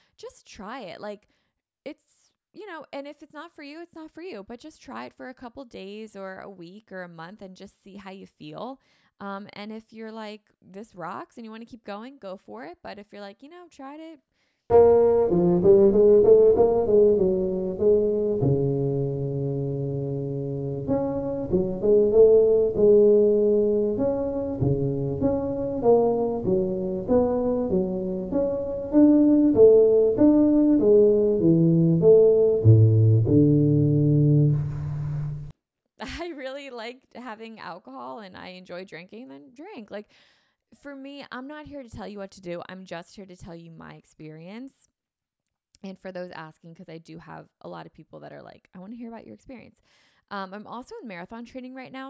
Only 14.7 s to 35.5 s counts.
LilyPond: \new Staff \with { instrumentName = "tuba" } { \time 4/4 \tempo 4 = 97 ais4 f8 g8 gis8 a8 ais8 gis8 | fis4 gis4 cis2~ | cis2 cis'4 fis8 gis8 | a4 gis2 cis'4 |
cis4 cis'4 ais4 fis4 | b4 fis4 cis'4 d'4 | a4 d'4 gis4 e4 | a4 a,4 d2 | }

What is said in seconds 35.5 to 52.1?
I really liked having alcohol and I enjoy drinking, then drink. Like for me, I'm not here to tell you what to do, I'm just here to tell you my experience. And for those asking, because I do have a lot of people that are like, I want to hear about your experience. Um, I'm also in marathon training right now.